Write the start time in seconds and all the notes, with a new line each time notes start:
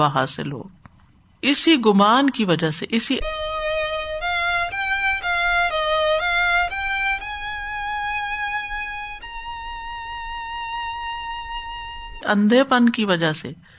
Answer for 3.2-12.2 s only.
3.21 D#5
4.20 F5
4.71 G5
5.22 F5
5.70 D#5
6.19 F5
6.70 G5
7.20 G#5
9.21 A#5